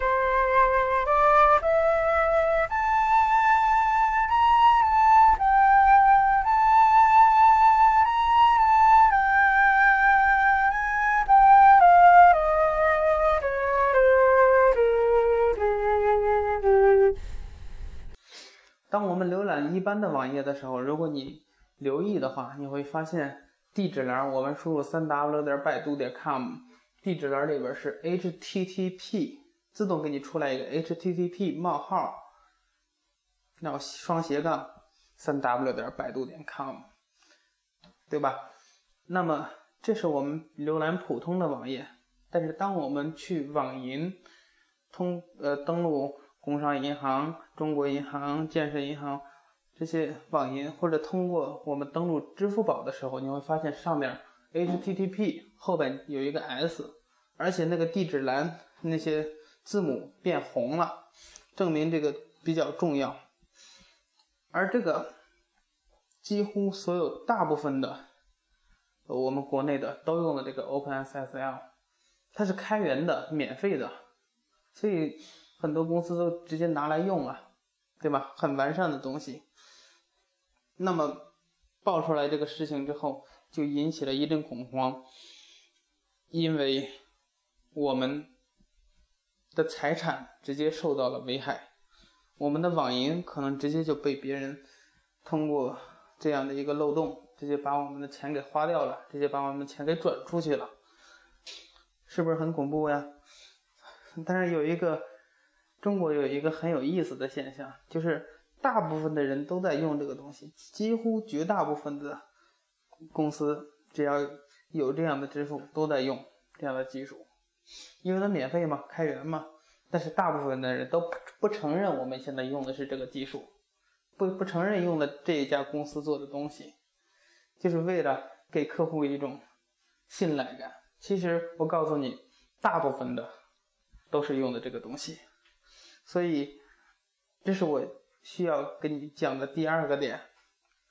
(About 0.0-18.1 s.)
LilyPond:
\new Staff \with { instrumentName = "flute" } { \time 4/4 \tempo 4 = 112 c''2 d''4 e''4~ | e''4 a''2. | ais''4 a''4 g''2 | a''2. ais''4 |
a''4 g''2. | gis''4 g''4 f''4 dis''4~ | dis''4 cis''4 c''4. ais'8~ | ais'4 gis'2 g'4 | }